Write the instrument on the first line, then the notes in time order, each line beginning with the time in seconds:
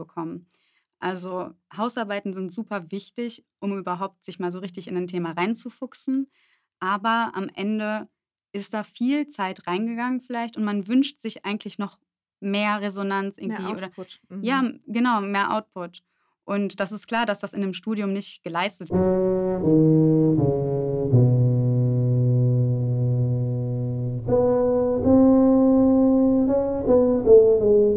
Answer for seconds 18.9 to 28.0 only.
tuba
18.92 F#3
19.62 D#3
20.37 C#3
21.11 B2
24.27 B3
25.03 C4
26.47 C#4
26.86 B3
27.25 A3
27.60 G#3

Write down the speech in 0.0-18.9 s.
bekommen. Also Hausarbeiten sind super wichtig, um überhaupt sich mal so richtig in ein Thema reinzufuchsen. Aber am Ende ist da viel Zeit reingegangen vielleicht und man wünscht sich eigentlich noch mehr Resonanz irgendwie. Mehr Output. Oder, mhm. Ja, genau, mehr Output. Und das ist klar, dass das in einem Studium nicht geleistet